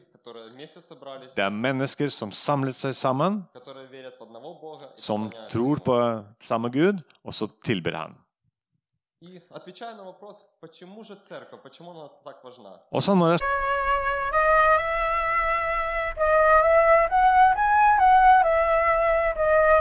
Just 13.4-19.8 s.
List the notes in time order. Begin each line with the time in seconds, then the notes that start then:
13.40 C#5
14.32 D#5
14.77 E5
16.16 D#5
16.61 E5
17.09 F#5
17.55 G#5
17.98 F#5
18.43 E5
19.35 D#5